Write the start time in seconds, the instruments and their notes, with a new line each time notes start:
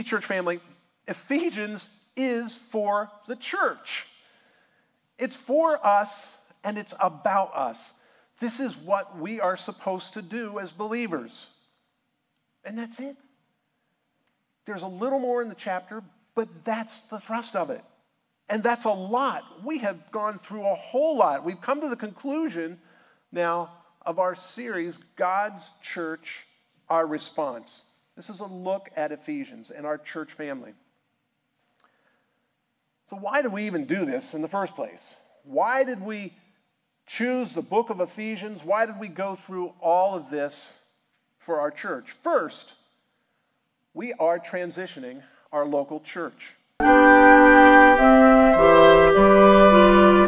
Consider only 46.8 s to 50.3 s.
46.80 bassoon B3, clarinet D4, oboe G4, flute G5
47.97 bassoon C4, clarinet C4, flute E5
48.51 bassoon E3, oboe C5
48.58 clarinet G4
49.13 bassoon G3, oboe B4, flute D5
49.71 clarinet F4